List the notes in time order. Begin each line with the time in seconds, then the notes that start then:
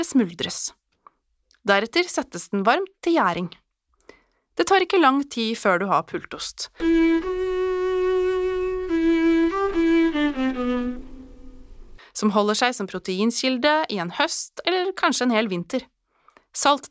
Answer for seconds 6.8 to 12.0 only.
6.80 E4
7.22 F#4
8.89 E4
9.50 G4
9.74 E4
10.12 D4
10.33 C4
10.54 B3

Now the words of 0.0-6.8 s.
smuldres. Deretter settes den varmt til gjæring. Det tar ikke lang tid før du har pultost,